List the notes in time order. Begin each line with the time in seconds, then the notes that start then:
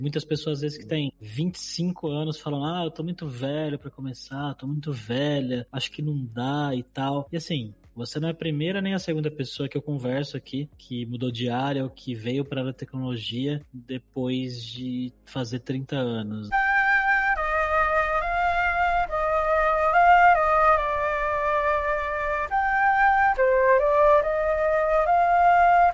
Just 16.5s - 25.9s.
16.51 G5
17.36 D#5
18.21 F5
19.08 D#5
19.93 F5
20.35 D#5
20.77 D5
22.50 G5
23.37 C5
23.79 D5
24.22 D#5
25.06 F5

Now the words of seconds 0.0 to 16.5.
Muitas pessoas, às vezes, que têm 25 anos, falam: Ah, eu tô muito velho para começar, tô muito velha, acho que não dá e tal. E assim, você não é a primeira nem a segunda pessoa que eu converso aqui que mudou de área ou que veio para a tecnologia depois de fazer 30 anos,